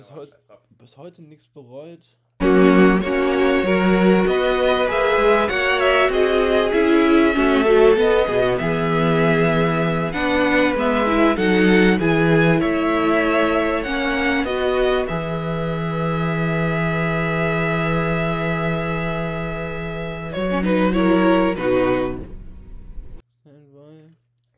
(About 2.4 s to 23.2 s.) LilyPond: <<
  \new Staff \with { instrumentName = "violin" } { \time 4/4 \tempo 4 = 97 fis'4 cis''2 dis''4 | e''4 fis''8 e''8 dis''4 e''4~ | e''4 dis''4 e''2~ | e''8 fis''4 e''4 fis''4 gis''8~ |
gis''8 e''2 fis''4 dis''8~ | dis''8 e''2.~ e''8~ | e''1~ | e''4 cis''8 b'8 cis''4 b'4 | }
  \new Staff \with { instrumentName = "violin" } { \time 4/4 cis'4 fis'4 ais'4 b'4~ | b'4 cis''4 gis'2 | fis'8 a'4 gis'16 fis'16 gis'2~ | gis'8 b'2 a'4 gis'8~ |
gis'8 cis''2. b'8~ | b'1~ | b'1~ | b'2 ais'4 fis'4 | }
  \new Staff \with { instrumentName = "viola" } { \time 4/4 ais4 cis'4 fis'2 | gis'4 fis'2 e'4 | cis'8 fis8 b2.~ | b8 d'4 b8 e'8 dis'4 e'8~ |
e'2~ e'8 cis'4 fis'8~ | fis'8 gis'2.~ gis'8~ | gis'1~ | gis'4 fis'16 cis'16 dis'8 e'4 dis'4 | }
  \new Staff \with { instrumentName = "cello" } { \time 4/4 fis4 ais4 fis4 b4 | ais8 gis8 ais4 c'4 cis'4 | a4 b8 b,8 e2~ | e8 b4 gis4 fis4 e8~ |
e8 a2 ais4 b8~ | b8 e2.~ e8~ | e1~ | e4 fis2 b,4 | }
>>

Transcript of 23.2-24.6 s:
Ja,